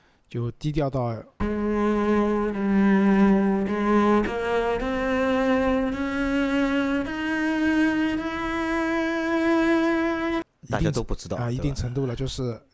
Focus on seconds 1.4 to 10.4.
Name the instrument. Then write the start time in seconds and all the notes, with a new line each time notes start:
cello
1.40 G#3
2.53 G3
3.67 G#3
4.26 A#3
4.80 C4
5.92 C#4
7.05 D#4
8.18 E4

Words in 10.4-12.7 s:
大家都不知道啊，一定程度了，就是。